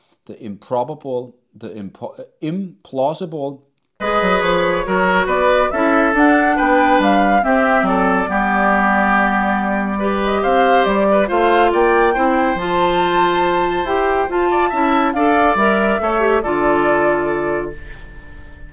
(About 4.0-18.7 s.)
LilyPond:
<<
  \new Staff \with { instrumentName = "flute" } { \time 4/4 \tempo 4 = 140 dis''4 cis''2 d''4 | e''4 fis''4 g''4 f''4 | e''4 d''2.~ | d''2~ d''8 dis''8 f''4 |
d''4 f''4 g''2 | a''2. g''4 | a''2 f''4 e''4~ | e''4 d''2. | }
  \new Staff \with { instrumentName = "oboe" } { \time 4/4 b'2 ais'4 b'4 | a'2 b'2 | g'4 a'4 g'2~ | g'2 b'4 c''4~ |
c''8 b'8 c''4 d''4 c''4~ | c''1~ | c''8 d''8 e''4 d''2 | cis''4 a'2. | }
  \new Staff \with { instrumentName = "clarinet" } { \time 4/4 gis'2 fis'2 | e'4 d'2. | c'2 b2~ | b2 g'2~ |
g'4 f'2 e'4 | f'2. g'4 | f'4 e'4 a'4 ais'4 | a'8 g'8 f'2. | }
  \new Staff \with { instrumentName = "bassoon" } { \time 4/4 gis8 fis8 f4 fis4 b4 | cis'4 d'4 b4 g4 | c'4 fis4 g2~ | g2. c'4 |
g4 a4 ais4 c'4 | f2. e'4 | f'4 cis'4 d'4 g4 | a4 d2. | }
>>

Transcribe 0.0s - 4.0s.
the improbable, the impo- implausible,